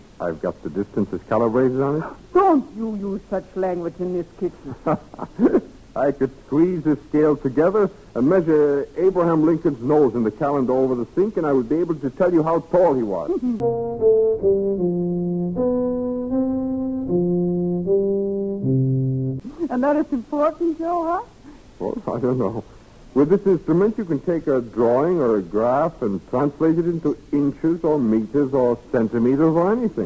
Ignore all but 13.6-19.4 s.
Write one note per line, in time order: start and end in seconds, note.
13.60 13.98 A#3
13.99 14.38 A3
14.41 14.77 G3
14.77 15.54 F3
15.56 16.30 B3
16.30 17.07 C4
17.08 17.85 F3
17.85 18.62 G3
18.62 19.39 C3